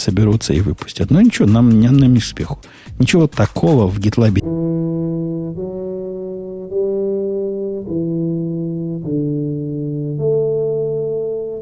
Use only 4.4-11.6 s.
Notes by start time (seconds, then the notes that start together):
4.42 E3
5.55 F#3
6.70 G3
7.87 E3
9.04 D3
10.17 A3